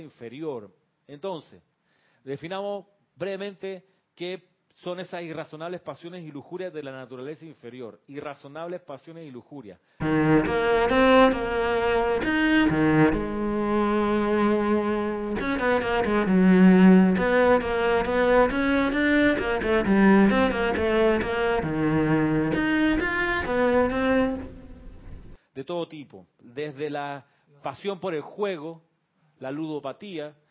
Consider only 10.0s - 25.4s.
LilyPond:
\new Staff \with { instrumentName = "cello" } { \time 4/4 \tempo 4 = 134 dis4 ais4 c'4 ais4~ | ais4 dis'4 dis4 gis4~ | gis1 | cis'8 b8 ais8 gis8 fis2 |
b4 ais4 b4 cis'4 | d'4 ais8 a8 g4 c'8 ais8 | a4 ais4 dis2 | dis'4 f'4 b4 c'4 | }